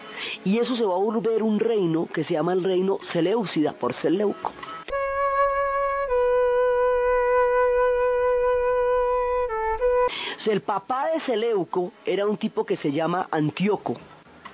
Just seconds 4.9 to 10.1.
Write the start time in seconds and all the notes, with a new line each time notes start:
4.90 C#5
6.07 B4
9.48 A4
9.79 B4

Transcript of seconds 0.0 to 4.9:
Y eso se va a volver un reino que se llama el reino Seleucida por Seleuco.